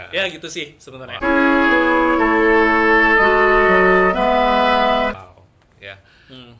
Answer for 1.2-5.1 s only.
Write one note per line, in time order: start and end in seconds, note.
1.20 1.68 C#4
1.20 3.18 E4
1.20 2.18 G#4
1.20 3.16 C#5
1.68 2.17 B3
2.18 3.16 A3
2.18 4.14 A4
3.16 3.67 G#3
3.16 4.11 F#4
3.16 4.13 D#5
3.67 4.16 F#3
4.11 5.14 G#3
4.11 5.10 B3
4.11 5.12 B4
4.11 5.11 E5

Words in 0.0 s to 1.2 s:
ya gitu sih sebenarnya